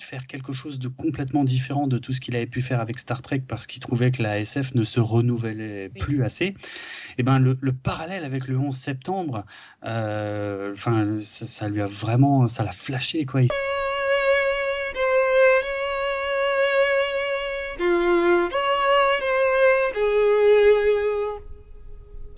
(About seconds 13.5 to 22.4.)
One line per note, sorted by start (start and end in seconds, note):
13.50 14.93 C#5
14.94 15.62 C5
15.62 17.77 C#5
17.79 18.50 F4
18.51 19.20 C#5
19.20 19.92 C5
19.94 21.37 G#4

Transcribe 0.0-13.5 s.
faire quelque chose de complètement différent de tout ce qu'il avait pu faire avec Star Trek parce qu'il trouvait que la SF ne se renouvelait plus assez. Et eh ben le, le, parallèle avec le 11 septembre, enfin ça, lui a vraiment, ça l'a flashé quoi. Il